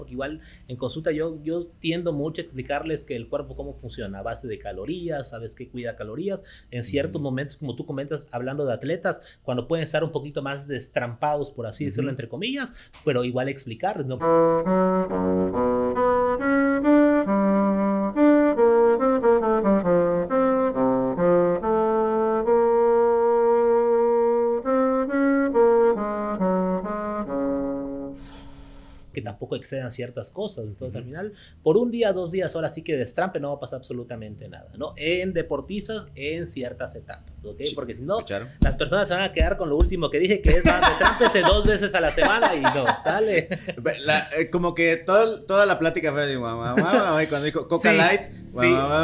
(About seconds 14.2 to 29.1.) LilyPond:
\new Staff \with { instrumentName = "bassoon" } { \time 4/4 \tempo 4 = 138 e4 fis4 fis,4 b,4 | b4 cis'4 d'4 g4~ | g4 d'4 ais4 c'8 ais8 | a8 g8 f4 c'4 c4 |
f4 a2 ais4~ | ais1 | c'4 cis'4 ais4 gis4 | fis4 gis4 cis2 | }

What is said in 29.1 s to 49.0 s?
Que tampoco excedan ciertas cosas. Entonces, al final, por un día, dos días, ahora sí que destrampe, no va a pasar absolutamente nada, ¿no? En deportistas en ciertas etapas, ¿ok? Porque si no, las personas se van a quedar con lo último que dije, que es, trámpese dos veces a la semana y no, sale. Eh, como que toda la plática fue de mamá, mamá, cuando dijo Coca Light, sí,